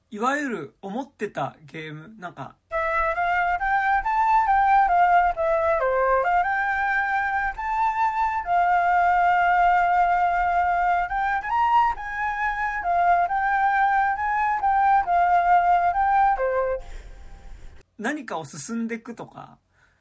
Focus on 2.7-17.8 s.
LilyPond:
\new Staff \with { instrumentName = "flute" } { \time 4/4 \tempo 4 = 136 e''4 f''4 g''4 a''4 | g''4 f''4 e''4 c''4 | f''8 g''2~ g''8 a''4~ | a''4 f''2.~ |
f''2. g''8. gis''16 | ais''4 gis''2 f''4 | g''2 gis''4 g''4 | f''2 g''4 c''4 | }